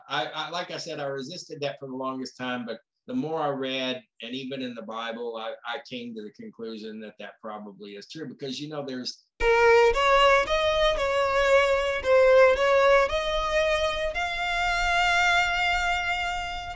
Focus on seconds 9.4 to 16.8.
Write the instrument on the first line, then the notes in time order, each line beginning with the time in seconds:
violin
9.40 A#4
9.93 C#5
10.46 D#5
10.97 C#5
12.03 C5
12.56 C#5
13.08 D#5
14.13 F5